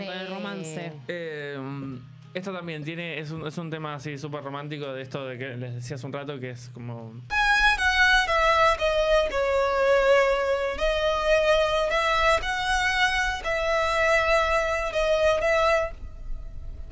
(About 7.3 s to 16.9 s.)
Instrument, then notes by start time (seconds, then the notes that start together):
violin
7.30 G#5
7.77 F#5
8.27 E5
8.78 D#5
9.30 C#5
10.77 D#5
11.90 E5
12.42 F#5
13.44 E5
14.92 D#5
15.41 E5